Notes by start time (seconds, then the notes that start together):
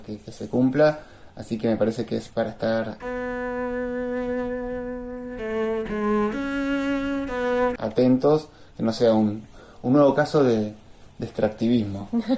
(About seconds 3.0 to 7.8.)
3.01 B3
5.38 A3
5.88 G#3
6.32 C#4
7.28 B3